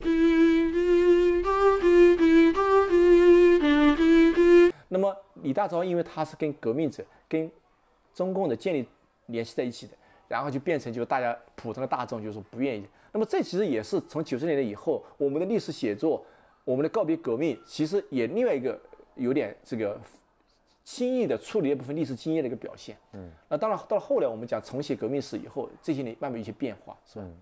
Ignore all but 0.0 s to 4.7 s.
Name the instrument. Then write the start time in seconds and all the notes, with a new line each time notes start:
viola
0.04 E4
0.73 F4
1.44 G4
1.81 F4
2.18 E4
2.54 G4
2.89 F4
3.60 D4
3.97 E4
4.35 F4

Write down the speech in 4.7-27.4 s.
那么李大钊，因为他是跟革命者、跟中共的建立联系在一起的，然后就变成就是大家普通的大众就是不愿意。那么这其实也是从九十年代以后，我们的历史写作，我们的告别革命，其实也另外一个有点这个。轻易的处理一部分历史经验的一个表现。嗯，那当然到了后来，我们讲重写革命史以后，这些年慢慢有些变化，是吧？